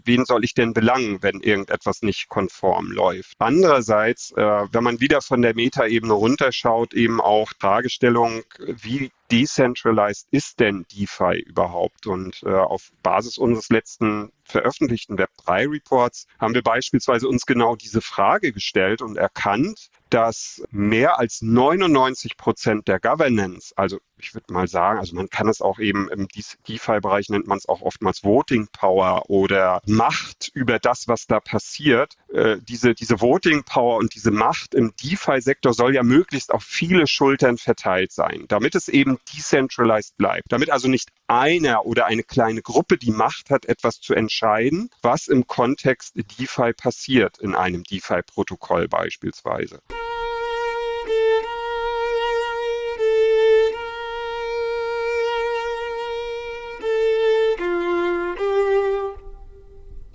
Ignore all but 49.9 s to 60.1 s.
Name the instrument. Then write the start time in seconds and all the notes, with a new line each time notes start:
violin
49.90 A#4
51.07 A4
51.43 A#4
52.97 A4
53.72 A#4
56.81 A4
57.58 F4
58.37 G4